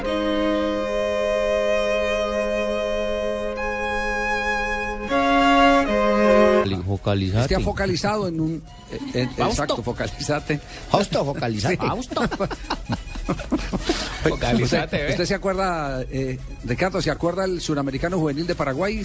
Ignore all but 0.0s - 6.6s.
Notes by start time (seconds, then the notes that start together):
0.00 G#3 C5 D#5
0.06 D#4
0.81 G#4
3.56 G#5
5.07 C#4 C#5 F5
5.84 G#3 C5 D#5
6.25 F#4